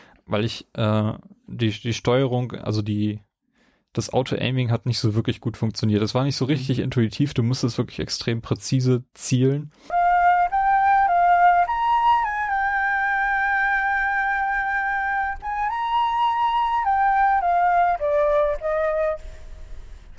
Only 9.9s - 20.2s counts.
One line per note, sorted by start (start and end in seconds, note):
9.90 10.48 F5
10.51 11.07 G5
11.07 11.65 F5
11.67 12.24 A#5
12.24 12.49 G#5
12.49 15.37 G5
15.42 15.69 G#5
15.69 16.84 A#5
16.84 17.41 G5
17.41 17.98 F5
17.99 18.57 D5
18.60 19.18 D#5